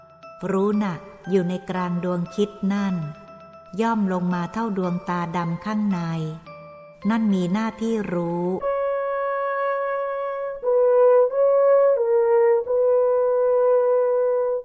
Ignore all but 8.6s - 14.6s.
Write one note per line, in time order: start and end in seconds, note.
8.60 10.61 C#5
10.62 11.30 B4
11.30 11.96 C#5
11.96 12.64 A#4
12.66 14.65 B4